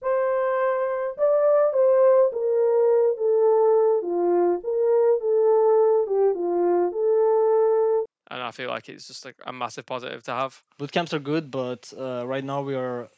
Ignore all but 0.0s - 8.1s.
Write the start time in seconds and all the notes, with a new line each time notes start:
0.02 C5
1.17 D5
1.73 C5
2.32 A#4
3.17 A4
4.01 F4
4.63 A#4
5.20 A4
6.06 G4
6.34 F4
6.92 A4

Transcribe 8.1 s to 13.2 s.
And I feel like it's just like a massive positive to have. Boot camps are good, but uh, right now we are.